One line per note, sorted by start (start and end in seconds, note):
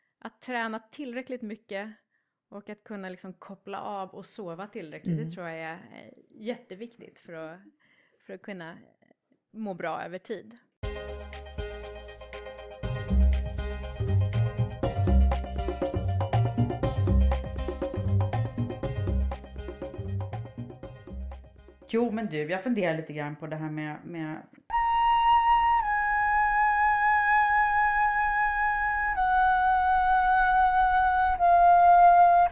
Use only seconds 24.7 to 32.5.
24.70 25.81 A#5
25.81 29.14 G#5
29.14 31.37 F#5
31.37 32.48 F5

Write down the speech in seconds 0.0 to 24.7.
att träna tillräckligt mycket och att kunna liksom koppla av och sova tillräckligt. Mm. Det tror jag är eh, jätteviktigt för att, för att kunna må bra över tid. Jo, men du, jag funderar lite grann på det här med, med